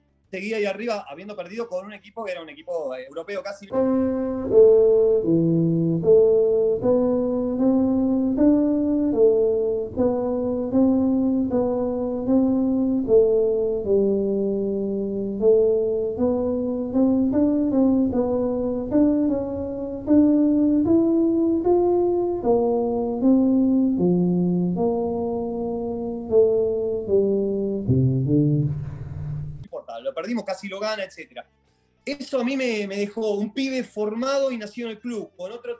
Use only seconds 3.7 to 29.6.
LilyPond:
\new Staff \with { instrumentName = "tuba" } { \time 4/4 \tempo 4 = 77 c'4 a4 e4 a4 | b4 c'4 d'4 a4 | b4 c'4 b4 c'4 | a4 g2 a4 |
b4 c'8 d'8 c'8 b4 d'8 | cis'4 d'4 e'4 f'4 | ais4 c'4 f4 ais4~ | ais4 a4 g4 c8 d8 | }